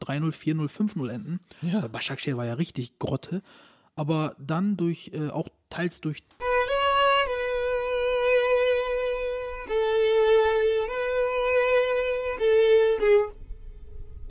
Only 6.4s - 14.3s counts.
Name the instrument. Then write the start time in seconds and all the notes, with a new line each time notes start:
violin
6.40 B4
6.68 C#5
7.26 B4
9.67 A4
10.87 B4
12.38 A4
12.99 G#4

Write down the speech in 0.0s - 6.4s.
3-0, 4-0, 5-0 enden. Ja. Başakşehir war ja richtig Grotte. Aber dann durch, äh, auch teils durch